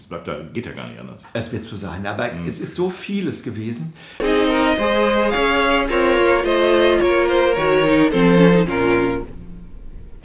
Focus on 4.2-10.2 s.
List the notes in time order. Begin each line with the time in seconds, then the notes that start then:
4.20 C4 D#4 G#4 D#5
4.48 A#4
4.77 G#3 G#4 C5
5.29 C#4 C#5 F5
5.88 C4 F4 A#4 C#5
6.18 A#3
6.41 A3 F4 C5 D#5
6.99 A#3 A#4 C#5
7.28 C5
7.54 D#3 F#4 C#5
7.84 D#4
8.10 F3 C4 A4 C5
8.36 C#4
8.52 D#4
8.65 A#2 C#4 F4 A#4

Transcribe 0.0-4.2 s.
Das bleibt da, geht ja gar nicht anders. Es wird so sein. Aber es ist so vieles gewesen.